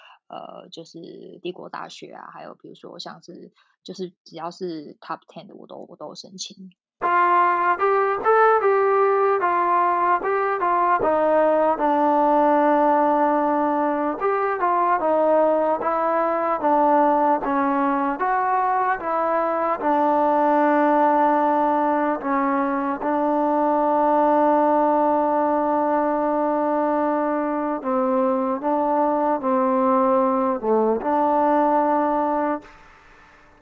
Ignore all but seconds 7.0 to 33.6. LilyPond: \new Staff \with { instrumentName = "trombone" } { \time 4/4 \tempo 4 = 75 f'4 g'8 a'8 g'4 f'4 | g'8 f'8 dis'4 d'2~ | d'4 g'8 f'8 dis'4 e'4 | d'4 cis'4 fis'4 e'4 |
d'2. cis'4 | d'1~ | d'2 c'4 d'4 | c'4. a8 d'2 | }